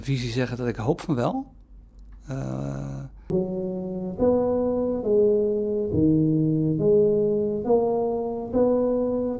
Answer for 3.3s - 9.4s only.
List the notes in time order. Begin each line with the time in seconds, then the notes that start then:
3.30 F#3
4.19 B3
5.03 G#3
5.93 D#3
6.78 G#3
7.64 A#3
8.53 B3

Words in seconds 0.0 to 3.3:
visie zeggen dat ik hoop van wel. Eh,